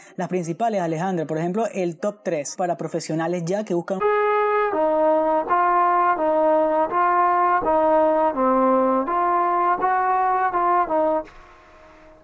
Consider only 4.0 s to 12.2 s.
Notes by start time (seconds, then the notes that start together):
4.00 G#4
4.72 D#4
5.49 F4
6.17 D#4
6.89 F4
7.64 D#4
8.34 C4
9.06 F4
9.80 F#4
10.52 F4
10.87 D#4